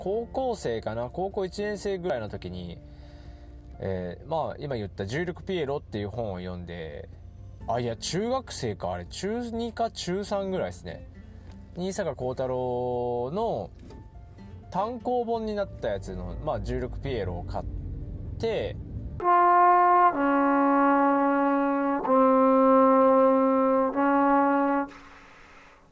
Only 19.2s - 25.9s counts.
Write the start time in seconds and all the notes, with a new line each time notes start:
19.20 F4
20.13 C#4
22.05 C4
23.92 C#4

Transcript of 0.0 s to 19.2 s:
高校生かな？高校1年生ぐらいの時に、えー、まあ今言った「重力ピエロ」っていう本を読んであいや中学生かあれ。中2か中3ぐらいですね。新坂幸太郎の単行本になったやつの、まあ、重力ピエロを買って